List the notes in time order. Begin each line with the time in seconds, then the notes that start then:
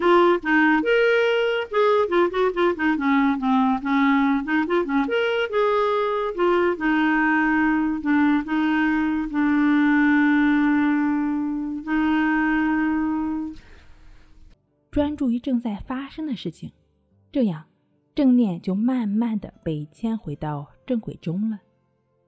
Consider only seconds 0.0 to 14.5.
0.00 F4
0.42 D#4
0.82 A#4
1.70 G#4
2.08 F4
2.30 F#4
2.53 F4
2.75 D#4
2.96 C#4
3.37 C4
3.81 C#4
4.44 D#4
4.66 F4
4.85 C#4
5.07 A#4
5.49 G#4
6.34 F4
6.76 D#4
8.01 D4
8.44 D#4
9.30 D4
11.83 D#4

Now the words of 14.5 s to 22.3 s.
专注于正在发生的事情，这样正念就慢慢的被牵回到正轨中了。